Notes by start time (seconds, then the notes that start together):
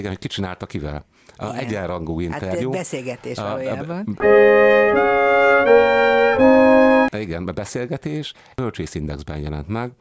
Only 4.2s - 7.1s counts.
4.20 G#3 G#4 C5 D#5
4.90 C#4 C#5 F5
5.64 A#3 A#4 G5
6.34 C4 D#4 C5 G#5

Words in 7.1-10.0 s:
A, a, igen, beszélgetés. Indexben jelent meg.